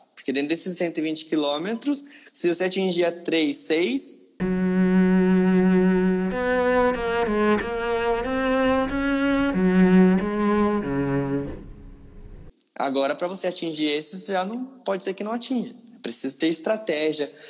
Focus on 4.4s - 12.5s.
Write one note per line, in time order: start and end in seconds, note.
4.40 6.31 F#3
6.31 6.94 B3
6.94 7.26 A#3
7.26 7.58 G#3
7.61 8.24 A#3
8.24 8.89 C4
8.89 9.53 C#4
9.53 10.18 F#3
10.20 10.82 G#3
10.82 11.46 C#3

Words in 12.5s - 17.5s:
agora para você atingir esses já não pode ser que não atinja. Precisa ter estratégia,